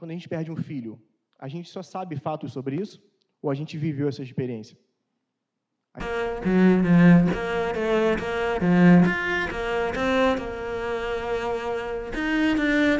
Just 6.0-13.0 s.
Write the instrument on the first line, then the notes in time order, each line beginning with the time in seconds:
cello
6.00 A#3
6.44 F#3
6.83 F3
7.34 A#3
7.74 A3
8.18 A#3
8.60 F3
9.05 F4
9.50 A#3
9.95 C4
10.37 A#3
12.14 D#4
12.57 D4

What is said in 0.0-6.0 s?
quando a gente perde um filho, a gente só sabe fatos sobre isso? Ou a gente viveu essa experiência? A